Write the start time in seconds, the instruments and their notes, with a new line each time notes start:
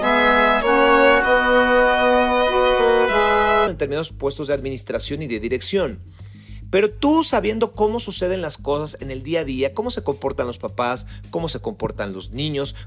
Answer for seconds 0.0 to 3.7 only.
0.00 bassoon G#3, saxophone B3, oboe G#4, violin E5
0.61 bassoon A#3, saxophone C#4, oboe F#4, violin C#5
1.23 bassoon B3, saxophone B3, violin D#5
2.45 saxophone F#4, oboe B4
2.77 bassoon A#3
3.07 bassoon G#3, saxophone G#4, violin E5